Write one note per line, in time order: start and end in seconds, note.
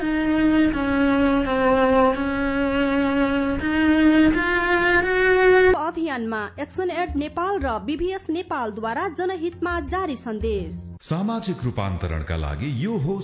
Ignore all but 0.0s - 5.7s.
0.00 0.72 D#4
0.73 1.45 C#4
1.45 2.15 C4
2.15 3.59 C#4
3.59 4.32 D#4
4.34 5.03 F4
5.03 5.74 F#4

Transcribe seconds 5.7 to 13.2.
अभियानमा एक्सन एड नेपाल र बीभीएस नेपालद्वारा जनहितमा जारी सन्देश। सामाजिक रूपान्तरणका लागि यो हो